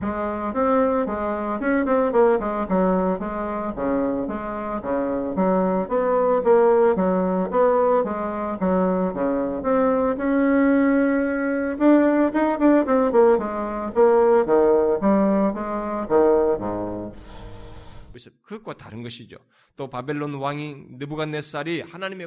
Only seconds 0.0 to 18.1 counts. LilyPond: \new Staff \with { instrumentName = "bassoon" } { \time 4/4 \tempo 4 = 112 gis4 c'4 gis4 cis'8 c'8 | ais8 gis8 fis4 gis4 cis4 | gis4 cis4 fis4 b4 | ais4 fis4 b4 gis4 |
fis4 cis4 c'4 cis'4~ | cis'2 d'4 dis'8 d'8 | c'8 ais8 gis4 ais4 dis4 | g4 gis4 dis4 gis,4 | }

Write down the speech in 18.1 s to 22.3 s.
있어요. 그것과 다른 것이죠. 또 바벨론 왕인 느부갓네살이 하나님에